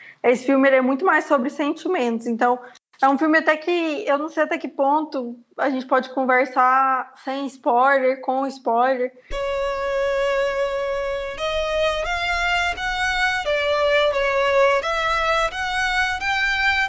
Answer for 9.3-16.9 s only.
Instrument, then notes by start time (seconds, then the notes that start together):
violin
9.31 C#5
11.37 D#5
12.05 F5
12.76 F#5
13.45 D5
14.12 C#5
14.82 E5
15.51 F#5
16.20 G5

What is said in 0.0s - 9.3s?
esse filme é muito mais sobre sentimentos. Então, é um filme até que eu não sei até que ponto a gente pode conversar sem spoiler, com spoiler,